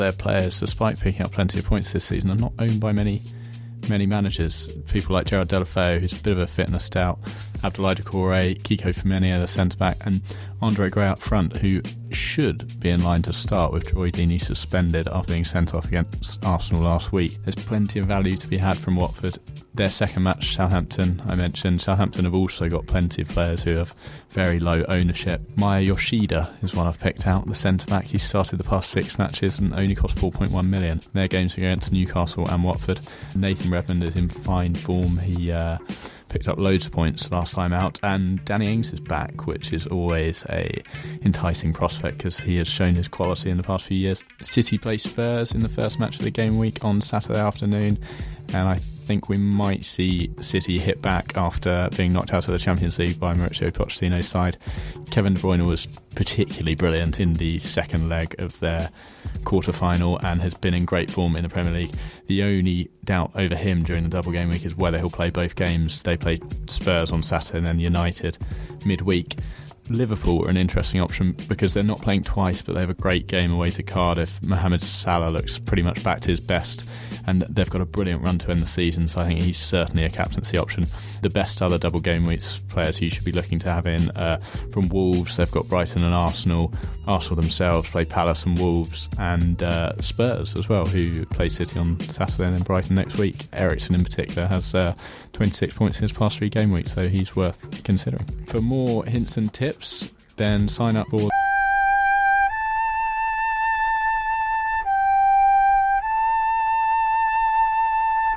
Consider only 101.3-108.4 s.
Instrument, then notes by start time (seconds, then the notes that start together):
flute
101.30 G5
102.48 A5
104.83 G5
106.01 A5